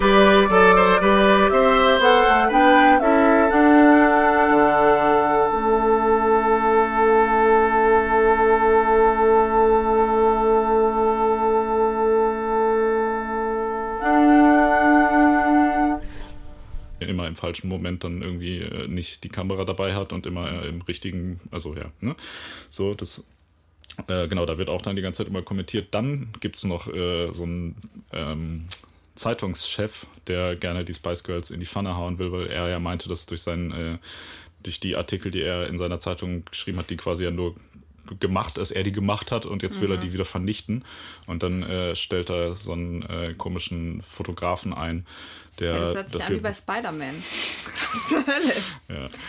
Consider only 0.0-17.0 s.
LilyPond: <<
  \new Staff \with { instrumentName = "flute" } { \time 4/4 \tempo 4 = 120 d''2. e''4 | fis''4 g''4 e''4 fis''4~ | fis''2. e''4~ | e''1~ |
e''1~ | e''1~ | e''1 | fis''1 | }
  \new Staff \with { instrumentName = "oboe" } { \time 4/4 b'4 a'8 c''8 b'4 c''4~ | c''4 b'4 a'2~ | a'1~ | a'1~ |
a'1~ | a'1~ | a'1~ | a'1 | }
  \new Staff \with { instrumentName = "clarinet" } { \time 4/4 g'4 a'4 g'2 | a'4 d'4 e'4 d'4~ | d'2. cis'4~ | cis'1~ |
cis'1~ | cis'1~ | cis'1 | d'1 | }
  \new Staff \with { instrumentName = "bassoon" } { \time 4/4 g4 fis4 g4 c'4 | b8 a8 b4 cis'4 d'4~ | d'4 d2 a4~ | a1~ |
a1~ | a1~ | a1 | d'1 | }
>>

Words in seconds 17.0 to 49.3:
immer im falschen Moment dann irgendwie äh, nicht die Kamera dabei hat und immer äh, im richtigen, also ja, ne? So, das. Äh, genau, da wird auch dann die ganze Zeit immer kommentiert. Dann gibt's noch äh, so einen ähm, Zeitungschef, der gerne die Spice Girls in die Pfanne hauen will, weil er ja meinte, dass durch seinen, äh, durch die Artikel, die er in seiner Zeitung geschrieben hat, die quasi ja nur gemacht, dass er die gemacht hat und jetzt will er die wieder vernichten. Und dann äh, stellt er so einen äh, komischen Fotografen ein, der Ja, das hört sich an dafür wie bei Spider-Man. Ja,